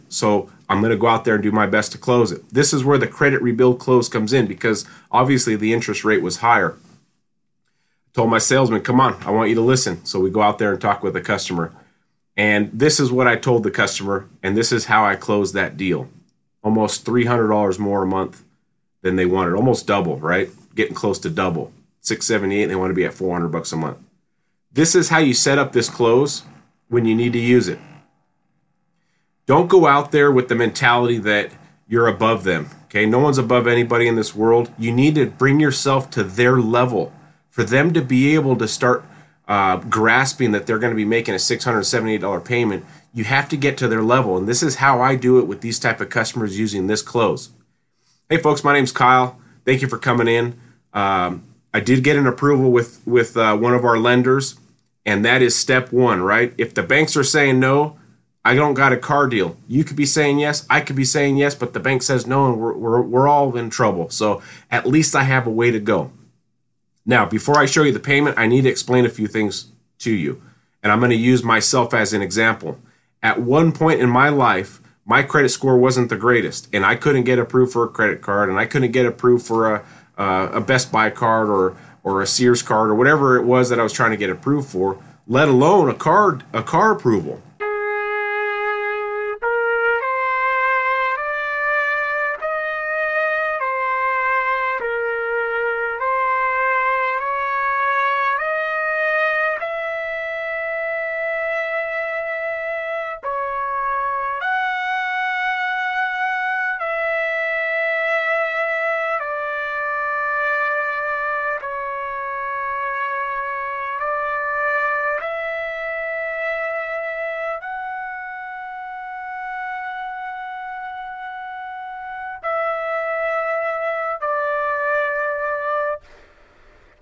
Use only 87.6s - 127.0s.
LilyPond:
\new Staff \with { instrumentName = "trumpet" } { \time 4/4 \tempo 4 = 50 gis'4. ais'8 c''4 d''4 | dis''4 c''4 ais'4 c''4 | cis''4 dis''4 e''2~ | e''4 cis''4 fis''2 |
e''2 d''2 | cis''2 d''4 e''4~ | e''4 fis''2.~ | fis''4 e''4. d''4. | }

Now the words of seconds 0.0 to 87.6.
So I'm going to go out there and do my best to close it. This is where the credit rebuild close comes in because obviously the interest rate was higher. I told my salesman, come on, I want you to listen. So we go out there and talk with the customer. And this is what I told the customer, and this is how I closed that deal. Almost $300 more a month than they wanted, almost double, right? Getting close to double. 678 and they want to be at 400 bucks a month. This is how you set up this close when you need to use it. Don't go out there with the mentality that you're above them. Okay, no one's above anybody in this world. You need to bring yourself to their level for them to be able to start uh, grasping that they're going to be making a $678 payment. You have to get to their level, and this is how I do it with these type of customers using this close. Hey, folks, my name's Kyle. Thank you for coming in. Um, I did get an approval with with uh, one of our lenders, and that is step one, right? If the banks are saying no, I don't got a car deal. You could be saying yes, I could be saying yes, but the bank says no, and we're we're, we're all in trouble. So at least I have a way to go. Now, before I show you the payment, I need to explain a few things to you, and I'm going to use myself as an example. At one point in my life, my credit score wasn't the greatest, and I couldn't get approved for a credit card, and I couldn't get approved for a uh, a Best Buy card or or a Sears card or whatever it was that I was trying to get approved for, let alone a card a car approval